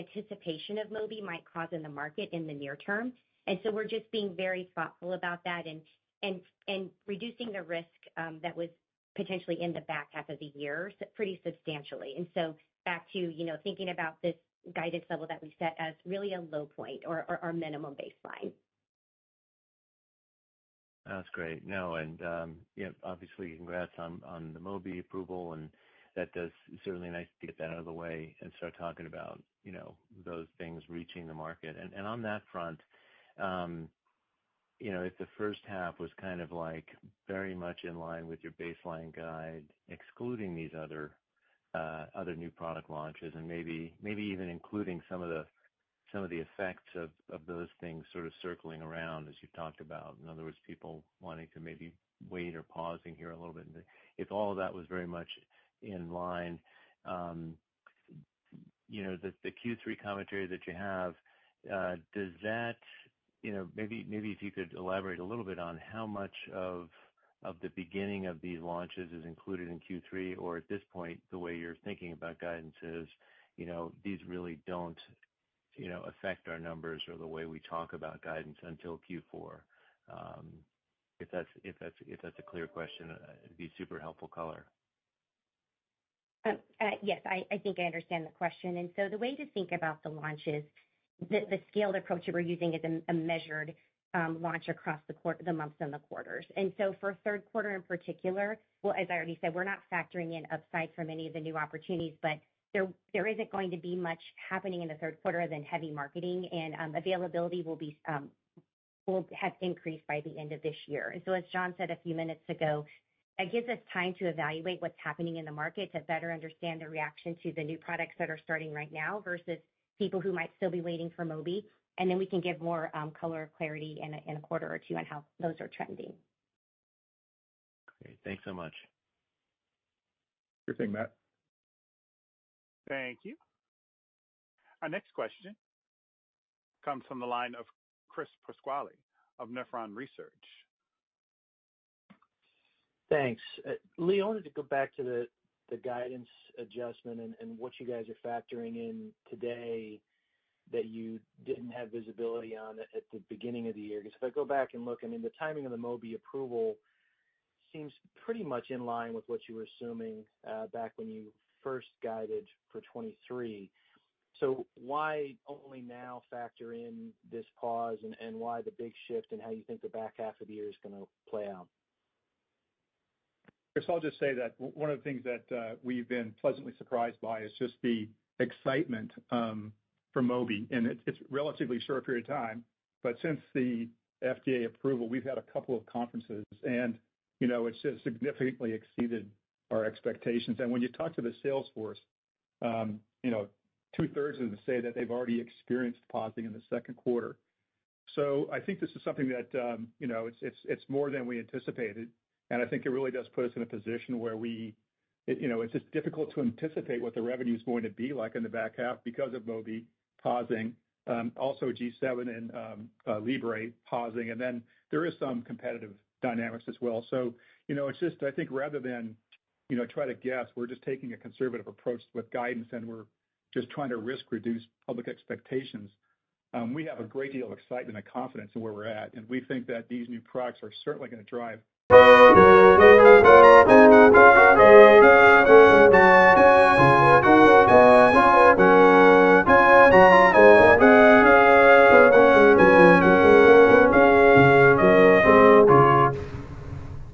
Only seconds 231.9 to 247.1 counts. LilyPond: <<
  \new Staff \with { instrumentName = "trumpet" } { \time 4/4 \tempo 4 = 135 dis''4 cis''4 dis''8 f''8 fis''8 ais''8 | gis''8 fis''8 f''4 dis''4 f''4 | fis''4 a''4 gis''2 | fis''4 gis''2 fis''4~ |
fis''4 gis''4 ais''4 gis''4 | fis''4 f''2 fis''4 | gis''4 fis''2 f''4~ | f''4 dis''2 cis''4 | }
  \new Staff \with { instrumentName = "horn" } { \time 4/4 b'4 ais'4 b'4 cis''4 | gis'4. ais'8 c''4 cis''4~ | cis''2.~ cis''8 b'8 | ais'4 dis''4 cis''8 b'8 ais'4~ |
ais'4 cis''2 c''8 cis''16 d''16 | dis''4 cis''2. | b'4 ais'2 gis'4~ | gis'4 ais'4 gis'2 | }
  \new Staff \with { instrumentName = "trombone" } { \time 4/4 fis'2~ fis'8 gis'8 f'4 | dis'4 f'8 fis'8 gis'2 | cis'4 fis'2 f'4 | fis'2 f'4 cis'4~ |
cis'4 f'4 fis'8 f'8 dis'4 | gis'2. cis'4~ | cis'1~ | cis'2 c'4 f'4 | }
  \new Staff \with { instrumentName = "tuba" } { \time 4/4 b4 fis4 gis4 ais4 | c'4 cis'4 gis4 cis'4 | a8 gis8 fis4 cis'4 cis4 | dis'8 cis'8 b4 cis'4 fis4~ |
fis4 cis'4 fis4 gis8 ais8 | c'4 cis'4. b8 ais8 gis8 | fis8 f8 fis8 gis8 ais8 b8 cis'4 | cis4 fis4 gis4 cis4 | }
>>